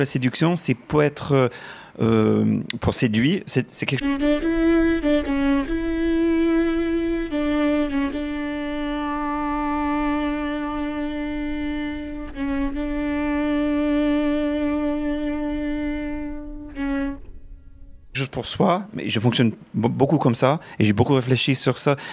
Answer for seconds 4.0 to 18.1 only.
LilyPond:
\new Staff \with { instrumentName = "viola" } { \time 4/4 \tempo 4 = 146 cis'8 d'8 e'4. d'8 cis'4 | e'1 | d'4. cis'8 d'2~ | d'1~ |
d'1~ | d'16 cis'4 d'2~ d'8.~ | d'1~ | d'2. cis'4 | }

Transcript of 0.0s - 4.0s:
la séduction, c'est pour être euh, euh, pour séduire, c'est quelque